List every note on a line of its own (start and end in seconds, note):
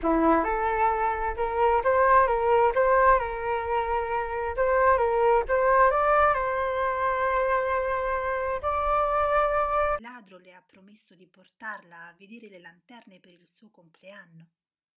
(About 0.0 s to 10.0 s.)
0.02 0.44 E4
0.44 1.35 A4
1.37 1.82 A#4
1.84 2.27 C5
2.27 2.72 A#4
2.74 3.19 C5
3.19 4.55 A#4
4.56 4.97 C5
4.97 5.43 A#4
5.48 5.90 C5
5.90 6.33 D5
6.33 8.61 C5
8.62 9.98 D5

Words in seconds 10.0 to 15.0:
ladro le ha promesso di portarla a vedere le lanterne per il suo compleanno.